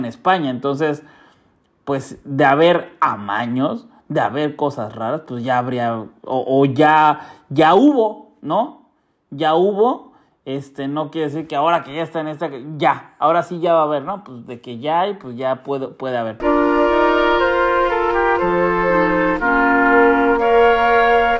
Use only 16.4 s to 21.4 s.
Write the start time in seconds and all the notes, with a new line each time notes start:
16.40 D4 F4 A#4 D5
16.89 D#4
17.39 F4 C5
17.89 A4 A#4
18.13 G4
18.38 F3 A4 C5
18.89 D#4
19.39 A#3 C#4 F4 A#4
20.38 A#4 C#5 F5